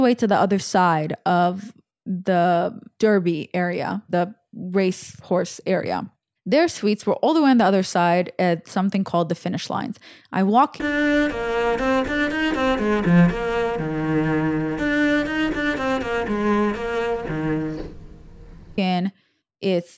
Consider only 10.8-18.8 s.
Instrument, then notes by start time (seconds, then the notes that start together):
cello
10.80 D4
11.30 A#3
11.78 C4
12.08 D4
12.30 D#4
12.54 C4
12.78 G#3
13.05 F3
13.30 A#3
13.78 D#3
14.78 D4
15.26 D#4
15.54 D4
15.77 C4
16.01 A#3
16.27 G#3
16.74 A#3
17.28 D#3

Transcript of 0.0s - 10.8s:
way to the other side of the Derby area, the race horse area. Their suites were all the way on the other side at something called the finish lines. I walk